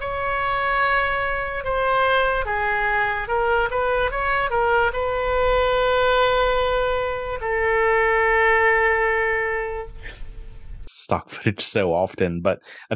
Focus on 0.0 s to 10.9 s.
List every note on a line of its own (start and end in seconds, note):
0.00 1.64 C#5
1.64 2.45 C5
2.45 3.27 G#4
3.27 3.68 A#4
3.70 4.11 B4
4.11 4.50 C#5
4.50 4.91 A#4
4.92 7.39 B4
7.41 9.87 A4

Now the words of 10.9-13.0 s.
stock footage so often, but I